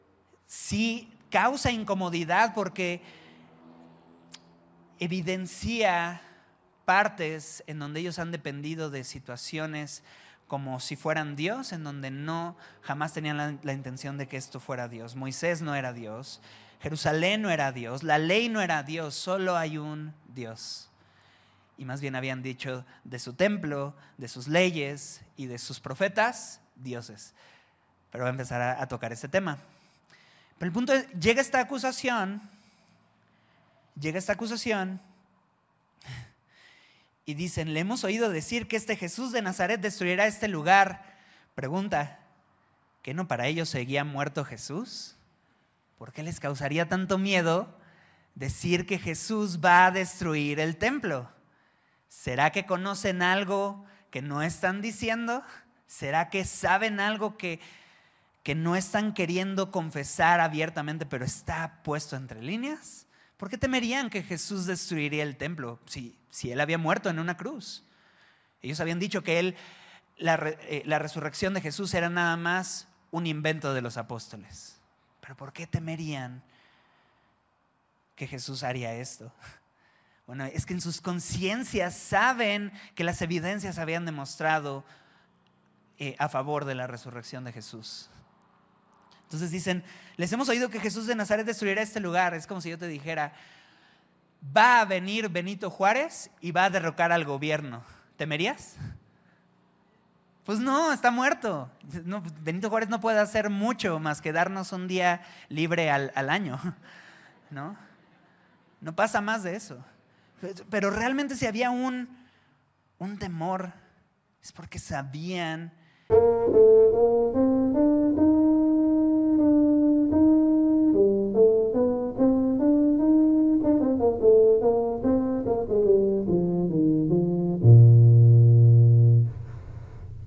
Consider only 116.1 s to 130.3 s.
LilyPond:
\new Staff \with { instrumentName = "tuba" } { \time 4/4 \tempo 4 = 146 ais4 a4 ais4 c'4 | d'4 dis'2. | d'4.~ d'16 dis'2 g16~ | g8. a4 b4 c'4 d'16~ |
d'8. dis'4. d'8 c'8 ais8 a16~ | a8. ais4 c'4 ais8 gis8 g16~ | g8. f4 dis4 f4~ f16 | ais,1 | }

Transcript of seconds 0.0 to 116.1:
sí causa incomodidad porque evidencia partes en donde ellos han dependido de situaciones como si fueran Dios, en donde no jamás tenían la, intención de que esto fuera Dios. Moisés no era Dios, Jerusalén no era Dios, la ley no era Dios, solo hay un Dios y más bien habían dicho de su templo, de sus leyes y de sus profetas, dioses. Pero voy a empezar a, tocar este tema. Pero el punto es, llega esta acusación, llega esta acusación y dicen, le hemos oído decir que este Jesús de Nazaret destruirá este lugar. Pregunta, ¿qué no para ellos seguía muerto Jesús? ¿Por qué les causaría tanto miedo decir que Jesús va a destruir el templo? ¿Será que conocen algo que no están diciendo? ¿Será que saben algo que, que no están queriendo confesar abiertamente, pero está puesto entre líneas? ¿Por qué temerían que Jesús destruiría el templo si, si él había muerto en una cruz? Ellos habían dicho que él, la, eh, la resurrección de Jesús era nada más un invento de los apóstoles. Pero ¿por qué temerían que Jesús haría esto? Bueno, es que en sus conciencias saben que las evidencias habían demostrado eh, a favor de la resurrección de Jesús. Entonces dicen, les hemos oído que Jesús de Nazaret destruirá este lugar. Es como si yo te dijera, va a venir Benito Juárez y va a derrocar al gobierno. ¿Temerías? Pues no, está muerto. Benito Juárez no puede hacer mucho más que darnos un día libre al, año. ¿No? No pasa más de eso. Pero realmente si había un, un temor, es porque sabían